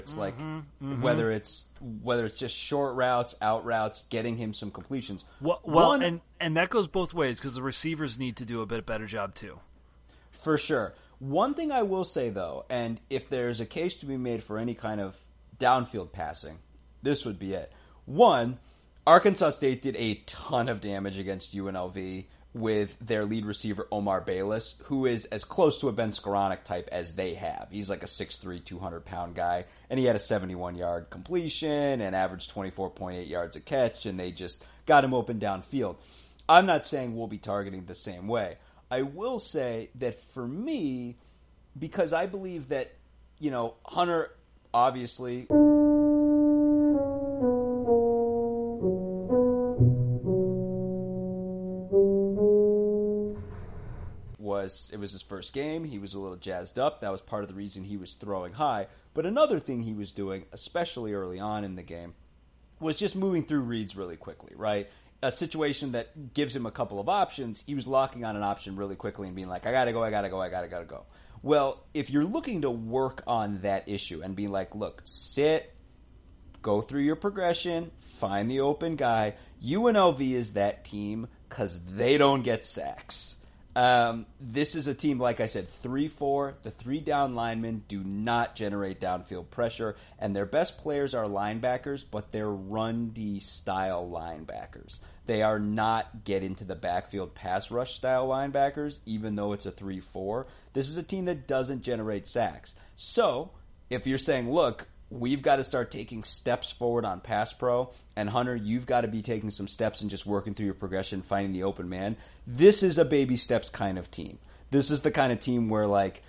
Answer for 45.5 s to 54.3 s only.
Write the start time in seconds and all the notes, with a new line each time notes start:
45.50 D4
46.93 C#4
47.40 B3
47.84 A#3
48.81 F#3
49.29 B3
49.78 B2
50.24 F#3
51.91 G3
52.35 G#3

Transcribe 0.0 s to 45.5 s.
it's like mm-hmm, mm-hmm. whether it's whether it's just short routes out routes getting him some completions Well, well One- and and that goes both ways because the receivers need to do a bit better job too. For sure. One thing I will say though, and if there's a case to be made for any kind of downfield passing, this would be it. One, Arkansas State did a ton of damage against UNLV with their lead receiver Omar Bayless, who is as close to a Ben Skowronek type as they have. He's like a 6'3", 200 pound guy, and he had a 71 yard completion and averaged 24.8 yards a catch, and they just got him open downfield. I'm not saying we'll be targeting the same way. I will say that for me, because I believe that, you know, Hunter obviously